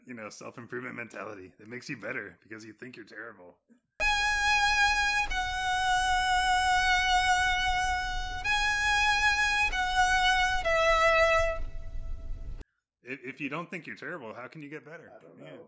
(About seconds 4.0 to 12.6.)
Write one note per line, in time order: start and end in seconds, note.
4.00 5.26 G#5
5.30 8.44 F#5
8.44 9.70 G#5
9.72 10.64 F#5
10.64 11.58 E5